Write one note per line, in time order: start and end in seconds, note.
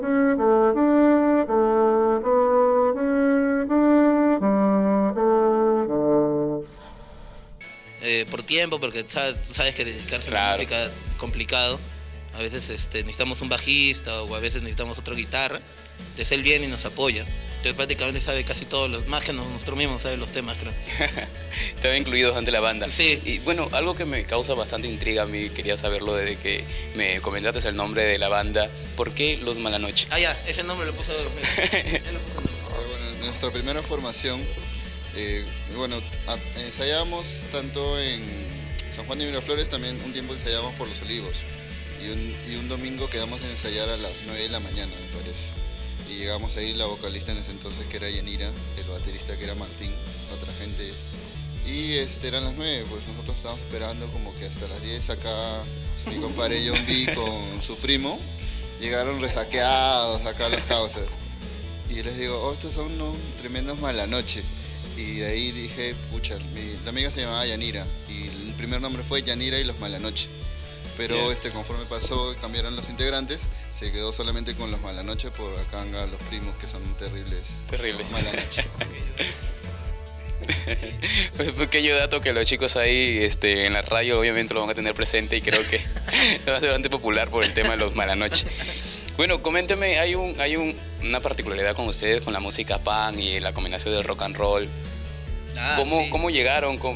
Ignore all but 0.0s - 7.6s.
0.00 0.37 C#4
0.37 0.73 A3
0.73 1.46 D4
1.47 2.20 A3
2.22 2.93 B3
2.93 3.67 C#4
3.68 4.40 D4
4.40 5.13 G3
5.14 5.87 A3
5.87 6.60 D3